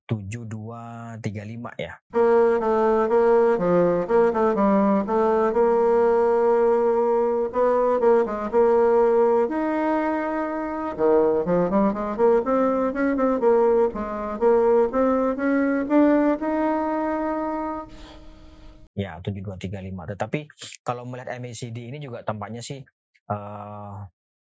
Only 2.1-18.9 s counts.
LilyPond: \new Staff \with { instrumentName = "bassoon" } { \time 4/4 \tempo 4 = 122 ais4 a4 ais4 f4 | ais8 a8 g4 a4 ais4~ | ais2. b4 | ais8 gis8 ais2 dis'4~ |
dis'2 dis4 f8 g8 | gis8 ais8 c'4 cis'8 c'8 ais4 | gis4 ais4 c'4 cis'4 | d'4 dis'2. | }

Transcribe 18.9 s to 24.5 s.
Ya 7235 tetapi kalau melihat MACD ini juga tampaknya sih uh,